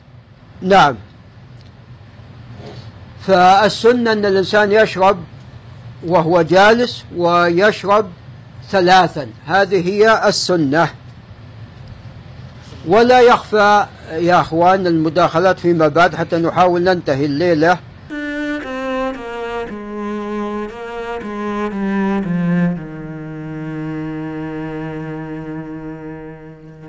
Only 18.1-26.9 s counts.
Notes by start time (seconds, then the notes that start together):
18.10 D4
18.63 C4
19.14 A#3
19.69 G#3
20.69 A#3
21.22 G#3
21.71 G3
22.24 F3
22.76 D#3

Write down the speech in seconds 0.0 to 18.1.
نعم. فالسنة أن الإنسان يشرب وهو جالس ويشرب ثلاثا. هذه هي السنة. ولا يخفى يا أخوان المداخلات فيما بعد حتى نحاول ننتهي الليلة.